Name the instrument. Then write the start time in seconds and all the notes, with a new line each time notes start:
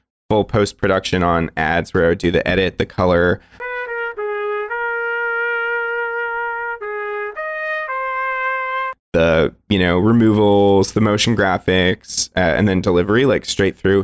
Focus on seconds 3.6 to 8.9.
trumpet
3.60 B4
3.87 A#4
4.17 G#4
4.69 A#4
6.80 G#4
7.35 D#5
7.87 C5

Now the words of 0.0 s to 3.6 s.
full post production on ads where I would do the edit, the color,